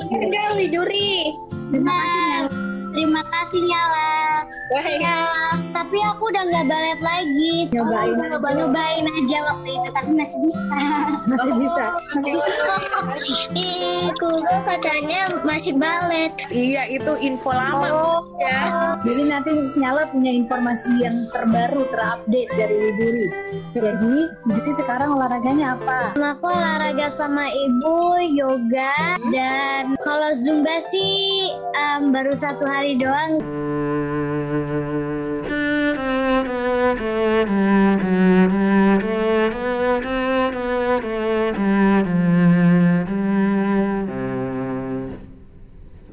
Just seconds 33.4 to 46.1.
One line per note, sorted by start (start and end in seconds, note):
33.40 35.43 D3
35.48 35.96 D4
35.96 36.46 C4
36.46 36.96 B3
36.98 37.47 A3
37.47 37.98 G3
38.02 38.49 F#3
38.49 39.00 G3
39.01 39.52 A3
39.52 40.02 B3
40.03 40.53 C4
40.53 41.02 B3
41.02 41.53 A3
41.56 42.04 G3
42.04 43.06 F3
43.07 44.07 G3
44.07 45.09 C3